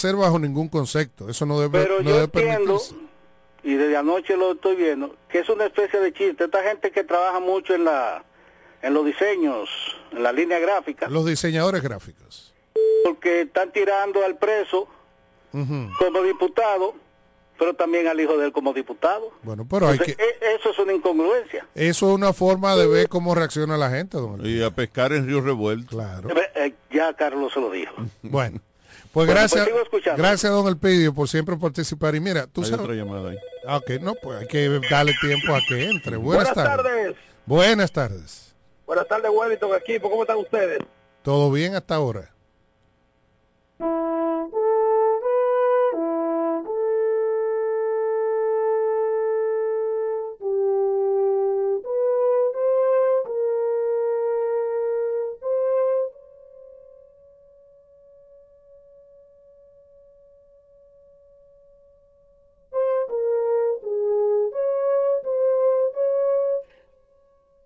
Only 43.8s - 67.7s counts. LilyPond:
\new Staff \with { instrumentName = "horn" } { \time 4/4 \tempo 4 = 84 e'4 a'4 b'4 e'4 | a'1~ | a'4~ a'16 g'2 b'8.~ | b'16 c''4 ais'2~ ais'8.~ |
ais'16 c''4 cis''2~ cis''8.~ | cis''1~ | cis''2~ cis''8 c''8 ais'4 | gis'4 cis''4 c''4 cis''4 | }